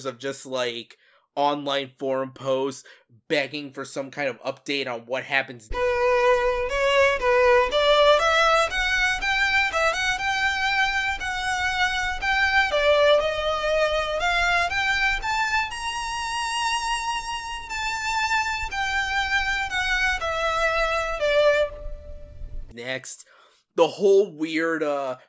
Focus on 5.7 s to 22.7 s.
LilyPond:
\new Staff \with { instrumentName = "violin" } { \time 4/4 \tempo 4 = 120 b'2 cis''4 b'4 | d''4 e''4 fis''4 g''4 | e''8 fis''8 g''2 fis''4~ | fis''4 g''4 d''4 dis''4~ |
dis''4 f''4 g''4 a''4 | ais''1 | a''2 g''2 | fis''4 e''2 d''4 | }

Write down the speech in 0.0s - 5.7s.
of just like online forum posts begging for some kind of update on what happens